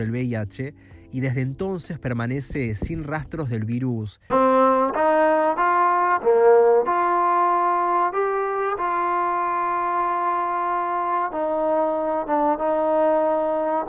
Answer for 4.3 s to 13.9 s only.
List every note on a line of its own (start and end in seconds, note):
4.30 4.93 C4
4.94 5.56 D#4
5.56 6.20 F4
6.21 6.85 A#3
6.85 8.13 F4
8.13 8.77 G4
8.77 11.31 F4
11.31 12.26 D#4
12.26 12.58 D4
12.58 13.86 D#4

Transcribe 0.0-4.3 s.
el VIH y desde entonces permanece sin rastros del virus